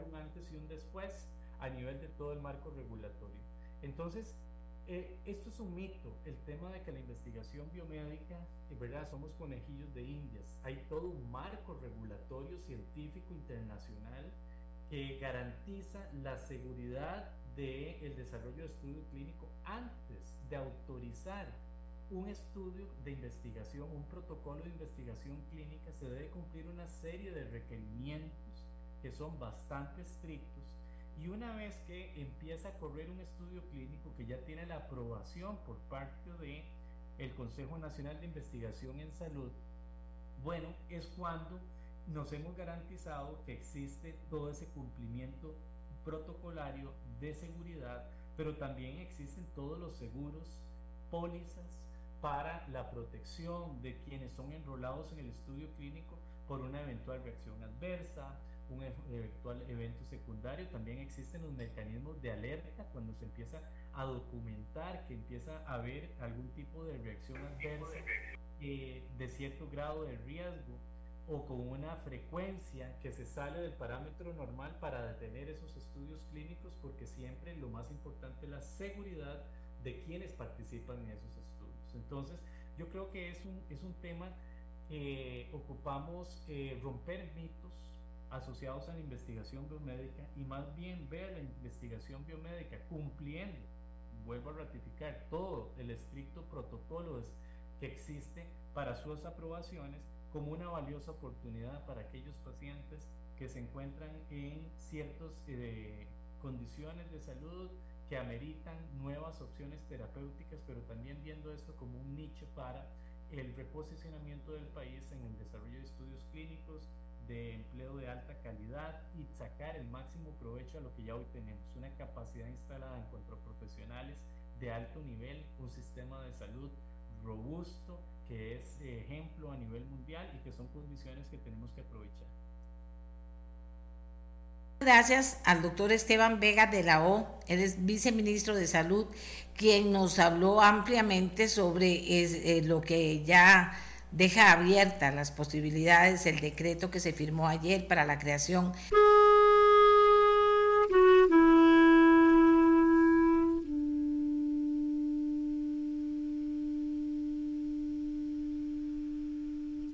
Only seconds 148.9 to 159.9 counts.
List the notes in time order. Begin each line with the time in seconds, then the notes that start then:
148.91 G#4
150.89 F#4
151.28 E4
153.63 D4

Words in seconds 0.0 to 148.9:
un antes y un después a nivel de todo el marco regulatorio. Entonces, eh, esto es un mito, el tema de que la investigación biomédica, en verdad, somos conejillos de indias. Hay todo un marco regulatorio científico internacional que garantiza la seguridad del desarrollo de estudio clínico antes de autorizar un estudio de investigación, un protocolo de investigación clínica, se debe cumplir una serie de requerimientos que son bastante estrictos. Y una vez que empieza a correr un estudio clínico que ya tiene la aprobación por parte de el Consejo Nacional de Investigación en Salud, bueno, es cuando nos hemos garantizado que existe todo ese cumplimiento protocolario de seguridad, pero también existen todos los seguros, pólizas para la protección de quienes son enrolados en el estudio clínico por una eventual reacción adversa, un eventual evento secundario. También existen los mecanismos de alerta cuando se empieza a documentar que empieza a haber algún tipo de reacción adversa eh, de cierto grado de riesgo o con una frecuencia que se sale del parámetro normal para detener esos estudios clínicos porque siempre lo más importante es la seguridad de quienes participan en esos estudios. Entonces, yo creo que es un, es un tema que ocupamos eh, romper mitos asociados a la investigación biomédica y más bien ver la investigación biomédica cumpliendo, vuelvo a ratificar, todo el estricto protocolo que existe para sus aprobaciones como una valiosa oportunidad para aquellos pacientes que se encuentran en ciertas eh, condiciones de salud que ameritan nuevas opciones terapéuticas, pero también viendo esto como un nicho para el reposicionamiento del país en el desarrollo de estudios clínicos, de empleo de alta calidad y sacar el máximo provecho a lo que ya hoy tenemos, una capacidad instalada en cuanto a profesionales de alto nivel, un sistema de salud robusto que es ejemplo a nivel mundial y que son condiciones que tenemos que aprovechar. Gracias al doctor Esteban Vega de la O, él es viceministro de Salud, quien nos habló ampliamente sobre eh, lo que ya deja abiertas las posibilidades el decreto que se firmó ayer para la creación